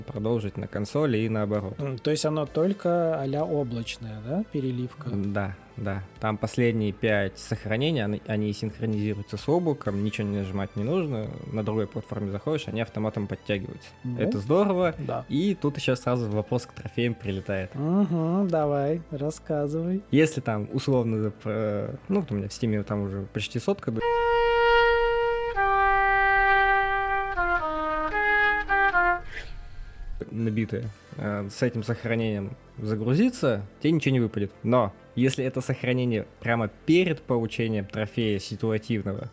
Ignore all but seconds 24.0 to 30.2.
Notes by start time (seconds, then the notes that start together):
24.00 A#4
25.54 G4
27.36 F4
27.59 D#4
28.11 G#4
28.68 G4
28.92 F4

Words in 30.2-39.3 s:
набитая, э, с этим сохранением загрузиться, тебе ничего не выпадет. Но если это сохранение прямо перед получением трофея ситуативного,